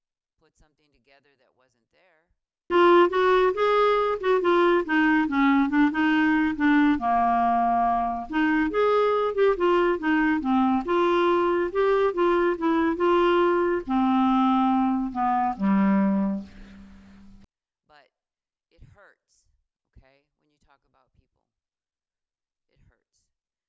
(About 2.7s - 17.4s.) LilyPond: \new Staff \with { instrumentName = "clarinet" } { \time 4/4 \tempo 4 = 140 f'4 fis'4 gis'4. fis'8 | f'4 dis'4 cis'4 d'8 dis'8~ | dis'4 d'4 ais2~ | ais4 dis'4 gis'4. g'8 |
f'4 dis'4 c'4 f'4~ | f'4 g'4 f'4 e'4 | f'2 c'2~ | c'4 b4 g2 | }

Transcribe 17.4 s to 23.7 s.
But it hurts, okay, when you talk about people. It hurts.